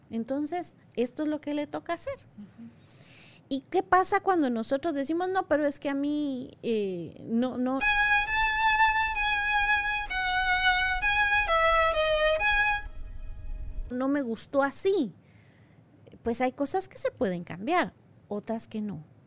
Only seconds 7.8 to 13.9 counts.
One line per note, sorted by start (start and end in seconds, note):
7.80 8.26 G#5
8.26 9.14 A5
9.14 10.06 G#5
10.10 11.01 F#5
11.01 11.47 G#5
11.47 11.93 E5
11.93 12.39 D#5
12.39 12.85 G#5